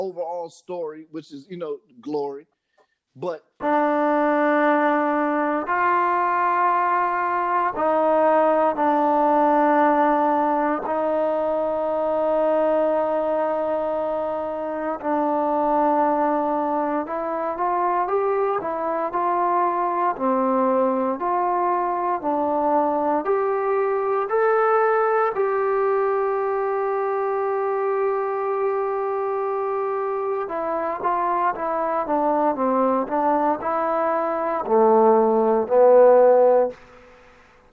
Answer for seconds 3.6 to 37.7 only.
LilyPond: \new Staff \with { instrumentName = "trombone" } { \time 4/4 \tempo 4 = 58 d'2 f'2 | dis'4 d'2 dis'4~ | dis'2. d'4~ | d'4 e'8 f'8 g'8 e'8 f'4 |
c'4 f'4 d'4 g'4 | a'4 g'2.~ | g'2 e'8 f'8 e'8 d'8 | c'8 d'8 e'4 a4 b4 | }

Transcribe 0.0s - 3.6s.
overall story, which is you know glory. But